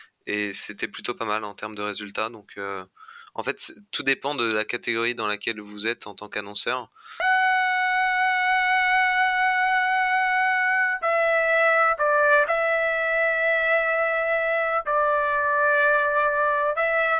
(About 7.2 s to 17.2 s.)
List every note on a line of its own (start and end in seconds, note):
7.20 11.01 F#5
11.01 11.97 E5
11.97 12.45 D5
12.47 14.85 E5
14.86 16.75 D5
16.75 17.19 E5